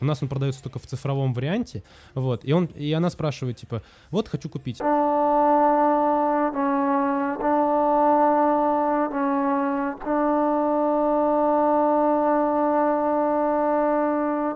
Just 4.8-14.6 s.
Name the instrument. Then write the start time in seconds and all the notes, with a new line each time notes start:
trombone
4.80 D4
6.52 C#4
7.40 D4
9.10 C#4
10.04 D4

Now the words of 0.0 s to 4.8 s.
У нас он продается только в цифровом варианте, вот, и он, и она спрашивает, типа, вот, хочу купить.